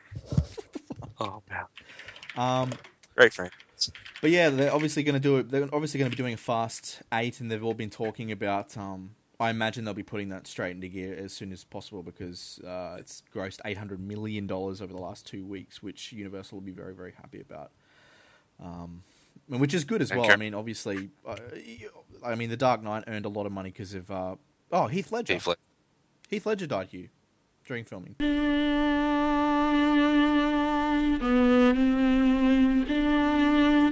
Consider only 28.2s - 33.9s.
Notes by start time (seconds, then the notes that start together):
28.20 D4
31.20 B3
31.74 C4
32.88 D4